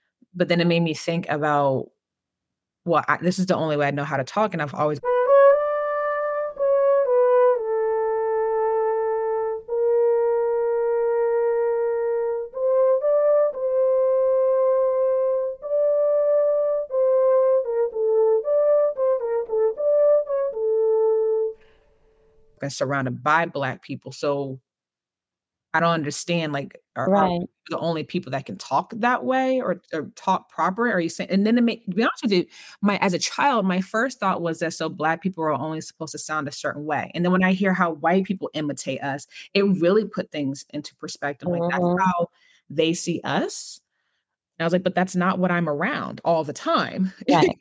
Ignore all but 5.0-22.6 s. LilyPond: \new Staff \with { instrumentName = "horn" } { \time 4/4 \tempo 4 = 116 b'8 cis''8 d''2 cis''4 | b'4 a'2.~ | a'4 ais'2.~ | ais'2~ ais'8 c''4 d''8~ |
d''8 c''2.~ c''8~ | c''8 d''2~ d''8 c''4~ | c''8 ais'8 a'4 d''4 c''8 ais'8 | a'8 d''4 cis''8 a'2 | }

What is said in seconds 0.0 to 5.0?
But then it made me think about, well, I this is the only way I know how to talk, and I've always